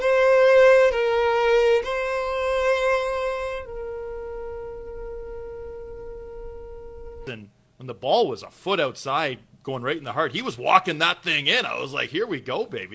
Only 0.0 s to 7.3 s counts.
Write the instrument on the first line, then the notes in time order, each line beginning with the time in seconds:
violin
0.00 C5
0.91 A#4
1.83 C5
3.65 A#4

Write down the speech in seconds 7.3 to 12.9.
And when the ball was a foot outside, going right in the heart, he was walking that thing in. I was like, here we go, baby.